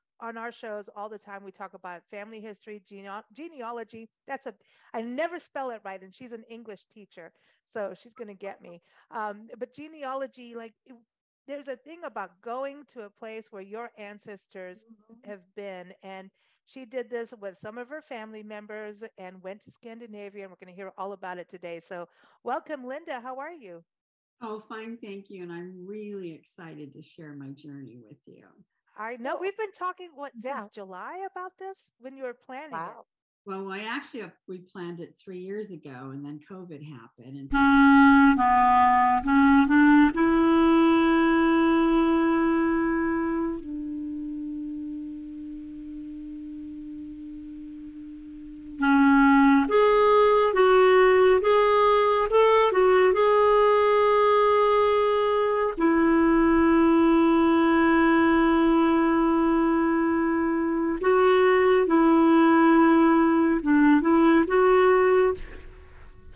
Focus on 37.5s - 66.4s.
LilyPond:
\new Staff \with { instrumentName = "clarinet" } { \time 4/4 \tempo 4 = 69 cis'4 b4 cis'8 d'8 e'4~ | e'2. d'4~ | d'1~ | d'4 cis'4 gis'4 fis'4 |
gis'4 a'8 fis'8 gis'2~ | gis'4 e'2.~ | e'2. fis'4 | e'2 d'8 e'8 fis'4 | }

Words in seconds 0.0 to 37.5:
on our shows all the time we talk about family history gene- genealogy that's a i never spell it right and she's an english teacher so she's going to get me. Um, but genealogy like it, there's a thing about going to a place where your ancestors mm-hmm. have been and she did this with some of her family members and went to scandinavia and we're going to hear all about it today. So welcome linda how are you? Oh fine thank you and i'm really excited to share my journey with you I know we've been talking what yeah. since July about this when you were planning wow. it. Well, I actually uh, we planned it three years ago, and then COVID happened, and